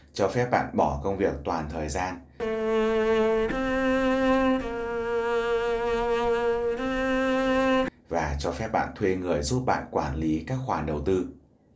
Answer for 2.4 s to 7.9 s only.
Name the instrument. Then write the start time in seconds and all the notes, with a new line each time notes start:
cello
2.40 A3
3.51 C4
4.60 A#3
6.77 C4